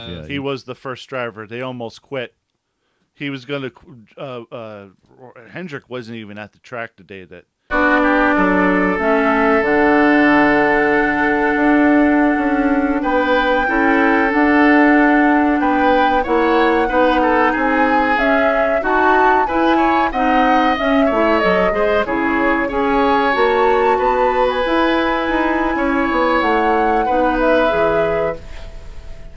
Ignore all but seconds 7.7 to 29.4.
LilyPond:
<<
  \new Staff \with { instrumentName = "flute" } { \time 4/4 \tempo 4 = 93 d''2 e''4 fis''4~ | fis''1~ | fis''16 g''2 fis''4.~ fis''16~ | fis''16 g''4 fis''2 gis''8.~ |
gis''16 e''4 a''4 gis''4 fis''8.~ | fis''16 e''4 dis''4 cis''4 gis''8.~ | gis''16 a''4.~ a''16 gis''2~ | gis''4 fis''4. e''4. | }
  \new Staff \with { instrumentName = "oboe" } { \time 4/4 fis'8 g'8 a'2.~ | a'1~ | a'16 b'4 a'2~ a'8.~ | a'16 b'4 cis''4 b'8 a'8 gis'8.~ |
gis'4~ gis'16 fis'4 b'8 cis''8 dis''8.~ | dis''8. cis''4 c''8 gis'4 cis''8.~ | cis''4~ cis''16 b'2~ b'8. | cis''2 b'2 | }
  \new Staff \with { instrumentName = "clarinet" } { \time 4/4 d'2 cis'4 d'4~ | d'1~ | d'4~ d'16 e'4 d'4.~ d'16~ | d'4~ d'16 e'4 dis'4.~ dis'16~ |
dis'16 cis'4 fis'4 e'4 dis'8.~ | dis'16 cis'8 e'8 a'8 gis'8 e'4 gis'8.~ | gis'16 fis'2 e'4.~ e'16~ | e'2 dis'4 gis'4 | }
  \new Staff \with { instrumentName = "bassoon" } { \time 4/4 b4 fis4 a4 d4~ | d2 d'4~ d'16 cis'8.~ | cis'16 b4 cis'4 d'4.~ d'16~ | d'16 b4 ais4 b4 c'8.~ |
c'16 cis'4 dis'4 e'4 c'8.~ | c'16 cis'8 a8 fis8 gis8 cis4 cis'8.~ | cis'16 ais4 b4 e'4 dis'8. | cis'8 b8 a4 b4 e4 | }
>>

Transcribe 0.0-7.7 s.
of. Yeah, He was the first driver. They almost quit. He was going to. Uh, uh, Hendrick wasn't even at the track the day that